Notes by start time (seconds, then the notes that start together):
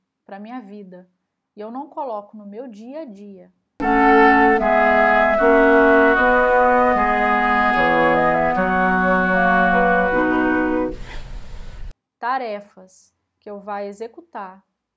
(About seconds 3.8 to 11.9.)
3.80 A3 C#4 A4 F#5
4.56 G#3 B3 G#4 E5
5.37 A#3 C#4 F#4
6.14 B3 D#5
6.94 G#3 G#4
7.75 E3 C#5
8.14 D#5
8.33 E5
8.55 F#3 F#4 C#5
9.31 A#3
9.72 B4
10.11 B2 D#4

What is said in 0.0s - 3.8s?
para minha vida e eu não coloco no meu dia a dia